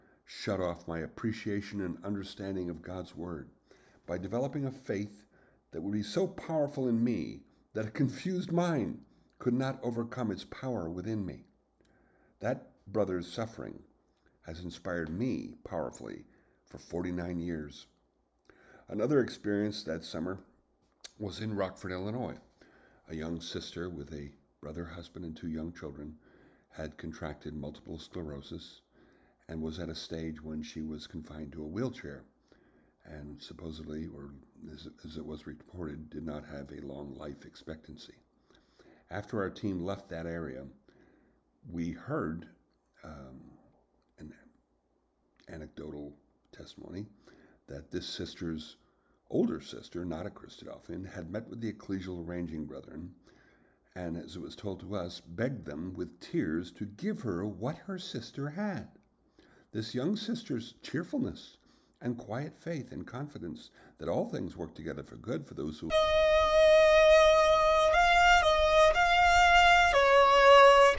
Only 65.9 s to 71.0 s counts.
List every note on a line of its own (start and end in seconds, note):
65.90 67.93 D#5
67.93 68.42 F5
68.42 68.93 D#5
68.94 69.93 F5
69.93 70.94 C#5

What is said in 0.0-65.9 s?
shut off my appreciation and understanding of God's Word by developing a faith that would be so powerful in me that a confused mind could not overcome its power within me. That brother's suffering has inspired me powerfully for 49 years. Another experience that summer was in Rockford, Illinois. A young sister with a brother, husband, and two young children had contracted multiple sclerosis and was at a stage when she was confined to a wheelchair and supposedly, or as, it was reported, did not have a long life expectancy. After our team left that area, we heard um, an anecdotal testimony that this sister's older sister, not a Christadelphian, had met with the ecclesial arranging brethren and, as it was told to us, begged them with tears to give her what her sister had. This young sister's cheerfulness and quiet faith and confidence that all things work together for good for those who